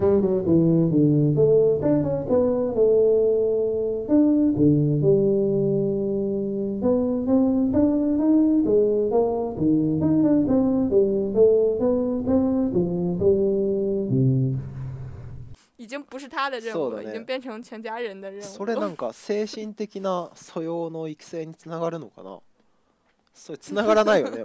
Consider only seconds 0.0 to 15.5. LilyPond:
\new Staff \with { instrumentName = "tuba" } { \time 4/4 \tempo 4 = 132 g8 fis8 e4 d4 a4 | d'8 cis'8 b4 a2~ | a4 d'4 d4 g4~ | g2. b4 |
c'4 d'4 dis'4 gis4 | ais4 dis4 dis'8 d'8 c'4 | g4 a4 b4 c'4 | f4 g2 c4 | }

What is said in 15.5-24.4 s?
已经不是他的任务了，已经变成全家人的任务。精神的な素養の育成につながるのかな？所以，つながらないよね？